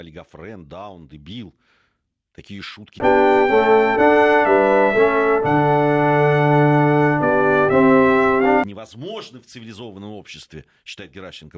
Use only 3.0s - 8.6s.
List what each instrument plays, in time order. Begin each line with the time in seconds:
3.00 tuba B3, trombone D4, horn G4, trumpet G5
3.48 trombone A3, tuba C#4, horn A4
3.97 tuba D4, trombone D4, trumpet F#5
4.45 tuba G3, horn B4, trumpet E5
4.92 tuba A3, trombone C#4, horn A4
5.42 tuba D3, trombone D4, trumpet F#5
7.20 tuba B3, horn G4, trumpet D5
7.69 tuba C4, trombone C4, trumpet E5
8.40 trombone D4, trumpet F5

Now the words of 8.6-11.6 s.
невозможны в цивилизованном обществе, считает Геращенко.